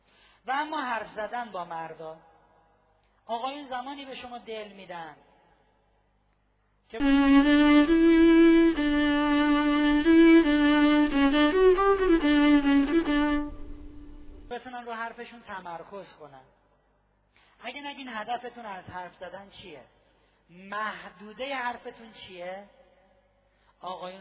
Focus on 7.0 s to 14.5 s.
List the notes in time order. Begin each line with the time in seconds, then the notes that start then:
7.00 C#4
7.43 D4
7.87 E4
8.76 D4
10.04 E4
10.43 D4
11.11 C#4
11.32 D4
11.52 F#4
11.76 G4
11.99 F#4
12.08 E4
12.21 D4
12.62 C#4
12.87 D4 E4
13.06 D4